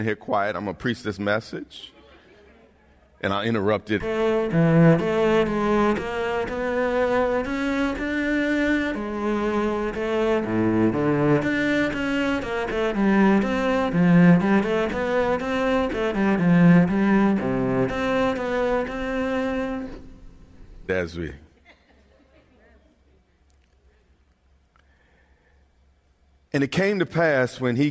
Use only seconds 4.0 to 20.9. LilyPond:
\new Staff \with { instrumentName = "cello" } { \time 4/4 \tempo 4 = 121 a4 e4 a4 gis4 | ais4 b2 cis'4 | d'2 gis2 | a4 a,4 d4 d'4 |
cis'4 ais8 a8 g4 c'4 | f4 g8 a8 b4 c'4 | a8 g8 f4 g4 c4 | c'4 b4 c'2 | }